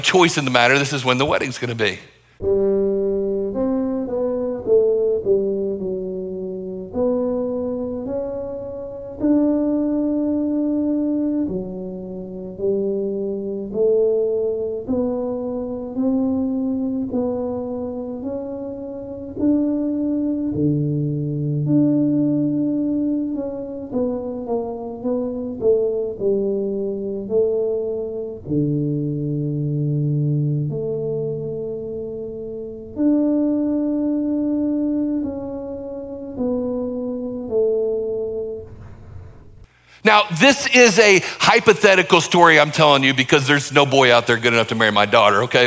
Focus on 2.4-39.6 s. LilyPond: \new Staff \with { instrumentName = "tuba" } { \time 4/4 \tempo 4 = 53 g4 c'8 b8 a8 g8 fis4 | b4 cis'4 d'2 | fis4 g4 a4 b4 | c'4 b4 cis'4 d'4 |
d4 d'4. cis'8 b8 ais8 | b8 a8 g4 a4 d4~ | d4 a2 d'4~ | d'4 cis'4 b4 a4 | }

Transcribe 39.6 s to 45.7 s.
Now, this is a hypothetical story I'm telling you because there's no boy out there good enough to marry my daughter, okay?